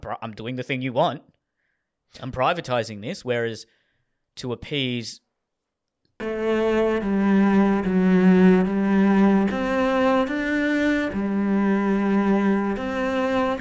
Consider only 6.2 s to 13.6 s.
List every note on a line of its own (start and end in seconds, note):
6.20 7.01 A3
7.01 7.83 G3
7.85 8.65 F#3
8.65 9.47 G3
9.51 10.27 C4
10.27 11.09 D4
11.13 12.76 G3
12.76 13.59 C4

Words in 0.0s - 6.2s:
pri- I'm doing the thing you want. I'm privatizing this." Whereas to appease